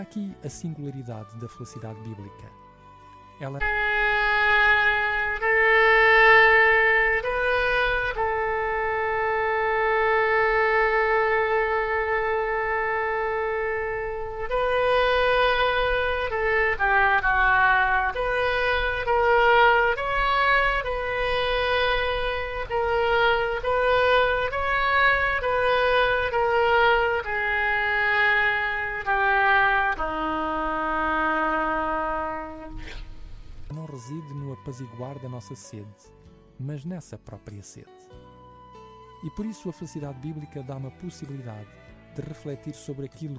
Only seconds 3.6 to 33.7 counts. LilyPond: \new Staff \with { instrumentName = "oboe" } { \time 4/4 \tempo 4 = 66 gis'2 a'2 | b'4 a'2.~ | a'1 | b'2 a'8 g'8 fis'4 |
b'4 ais'4 cis''4 b'4~ | b'4 ais'4 b'4 cis''4 | b'4 ais'4 gis'2 | g'4 dis'2. | }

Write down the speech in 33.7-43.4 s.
não reside no apaziguar da nossa sede, mas nessa própria sede. E por isso a felicidade bíblica dá-me a possibilidade de refletir sobre aquilo